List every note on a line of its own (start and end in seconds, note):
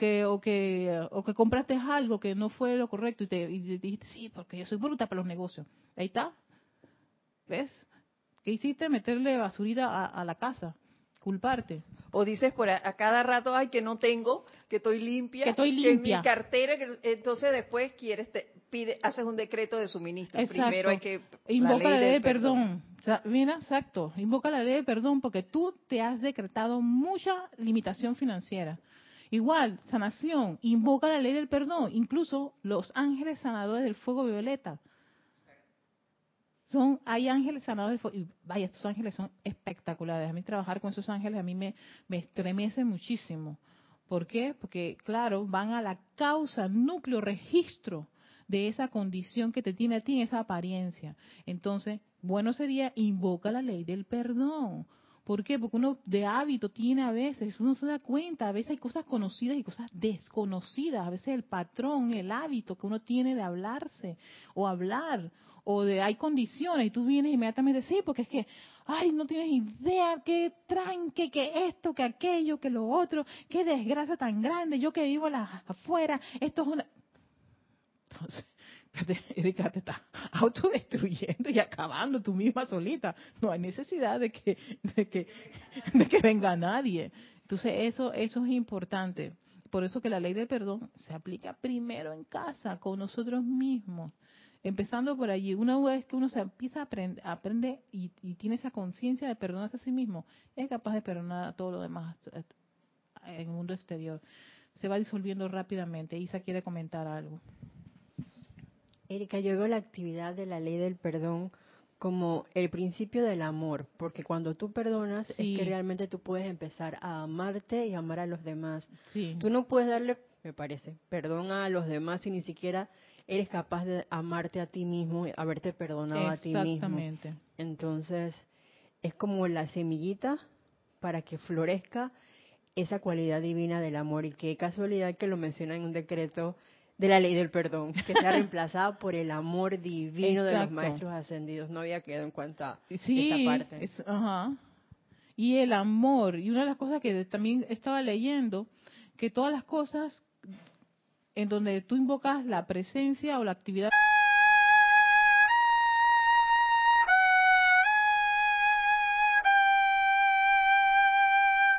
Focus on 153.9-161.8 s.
153.90 155.48 G#5
155.48 157.06 A#5
157.07 157.84 F#5
157.84 159.42 G#5
159.44 161.79 G5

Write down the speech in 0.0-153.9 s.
que, o que, o que compraste algo que no fue lo correcto y te, dijiste, sí, porque yo soy bruta para los negocios. Ahí está. ¿Ves? ¿Qué hiciste? Meterle basurita a la casa culparte. O dices por a, cada rato, ay, que no tengo, que estoy limpia, que estoy limpia. Que mi cartera, entonces después quieres, te, pide, haces un decreto de suministro. Primero hay que... Invoca la ley, de perdón. mira, exacto, invoca la ley de perdón porque tú te has decretado mucha limitación financiera. Igual, sanación, invoca la ley del perdón. Incluso los ángeles sanadores del fuego violeta son, hay ángeles sanadores, y vaya, estos ángeles son espectaculares. A mí trabajar con esos ángeles a mí me, me estremece muchísimo. ¿Por qué? Porque, claro, van a la causa, núcleo, registro de esa condición que te tiene a ti esa apariencia. Entonces, bueno sería invoca la ley del perdón. ¿Por qué? Porque uno de hábito tiene a veces, uno se da cuenta, a veces hay cosas conocidas y cosas desconocidas, a veces el patrón, el hábito que uno tiene de hablarse o hablar, o de hay condiciones y tú vienes inmediatamente, sí, porque es que, ay, no tienes idea, qué tranque, que esto, que aquello, que lo otro, qué desgracia tan grande, yo que vivo afuera, esto es una... Entonces, Erika te está autodestruyendo y acabando tú misma solita. No hay necesidad de que, de que, de que venga nadie. Entonces eso, eso es importante. Por eso que la ley del perdón se aplica primero en casa, con nosotros mismos. Empezando por allí, una vez que uno se empieza a aprender, aprende y, tiene esa conciencia de perdonarse a sí mismo, es capaz de perdonar a todo lo demás eh, en el mundo exterior. Se va disolviendo rápidamente. Isa quiere comentar algo. Erika, yo veo la actividad de la ley del perdón como el principio del amor, porque cuando tú perdonas es que realmente tú puedes empezar a amarte y amar a los demás. Tú no puedes darle, me parece, perdón a los demás si ni siquiera eres capaz de amarte a ti mismo, y haberte perdonado a ti mismo. Exactamente. Entonces, es como la semillita para que florezca esa cualidad divina del amor y qué casualidad que lo menciona en un decreto de la ley del perdón, que sea reemplazada por el amor divino de los maestros ascendidos. No había quedado en cuenta esa parte. ajá. Y el amor, y una de las cosas que también estaba leyendo, que todas las cosas en donde tú invocas la presencia o la actividad